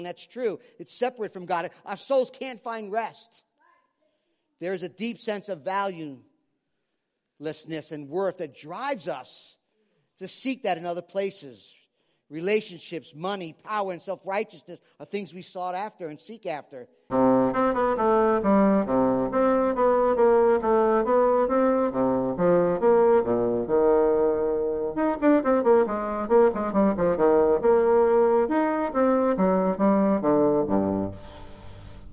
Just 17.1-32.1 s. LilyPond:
\new Staff \with { instrumentName = "bassoon" } { \time 4/4 \tempo 4 = 137 c4 c'8 b8 a4 g4 | c4 c'4 b4 ais4 | a4 b4 c'4 c4 | f4 ais4 ais,4 dis4~ |
dis2 dis'8 d'8 c'8 ais8 | gis4 ais8 gis8 g8 f8 dis4 | ais2 dis'4 c'4 | fis4 g4 d4 g,4 | }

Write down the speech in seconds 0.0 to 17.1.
That's true. It's separate from God. Our souls can't find rest. There's a deep sense of valuelessness and worth that drives us to seek that in other places. Relationships, money, power, and self righteousness are things we sought after and seek after.